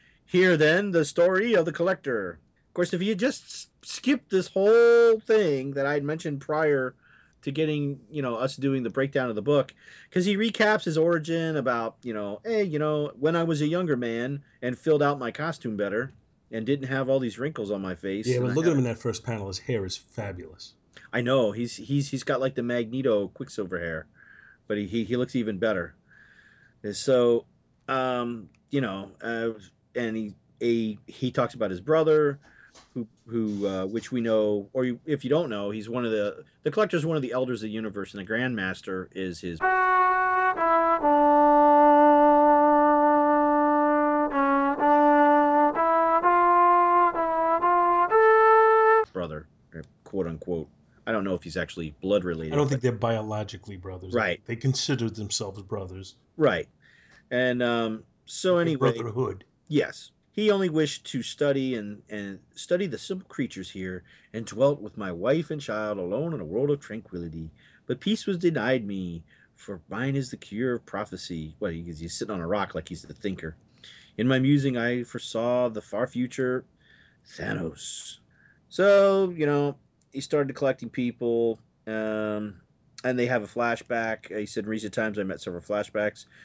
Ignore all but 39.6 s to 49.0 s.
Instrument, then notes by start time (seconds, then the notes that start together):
trombone
39.61 F#4
40.56 E4
41.01 D4
44.31 C#4
44.79 D4
45.75 E4
46.22 F4
47.14 E4
47.61 F4
48.10 A4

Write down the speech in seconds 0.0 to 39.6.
Here, then, the story of the collector. Of course, if you just skipped this whole thing that I'd mentioned prior to getting, you know, us doing the breakdown of the book, because he recaps his origin about, you know, hey, you know, when I was a younger man and filled out my costume better and didn't have all these wrinkles on my face. Yeah, but look at him in that first panel. His hair is fabulous. I know he's he's he's got like the Magneto Quicksilver hair, but he he, he looks even better. And so, um, you know, uh, and he a he talks about his brother, who who uh, which we know, or you, if you don't know, he's one of the the collector's one of the elders of the universe, and the Grandmaster is his